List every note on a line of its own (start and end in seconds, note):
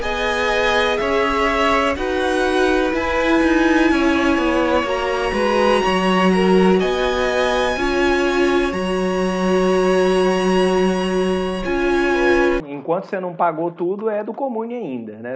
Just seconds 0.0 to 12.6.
0.00 0.98 B3
0.00 1.94 G#4
0.00 0.99 D#5
0.00 0.96 G#5
0.96 1.96 C#4
0.96 1.97 C#5
0.96 1.93 E5
1.96 2.93 D#4
1.96 2.92 F#4
1.96 3.91 B4
1.96 2.93 F#5
2.92 4.85 E4
2.92 3.42 E4
2.92 4.87 G#5
3.42 3.91 D#4
3.91 4.37 C#4
3.91 5.33 C#5
4.37 4.83 B3
4.83 5.31 A#3
4.83 7.75 F#4
4.83 6.79 A#5
5.32 5.81 G#3
5.32 5.82 B4
5.83 6.82 F#3
5.83 6.31 C#5
6.34 6.79 A#4
6.79 7.76 B3
6.79 7.75 D#5
6.79 8.72 G#5
7.76 8.72 C#4
7.76 8.71 F4
7.76 12.14 C#5
8.71 11.63 F#3
8.71 11.61 F#4
8.71 11.63 A#5
11.64 12.60 C#4
11.64 12.60 F4
11.64 12.60 G#5
12.14 12.60 B4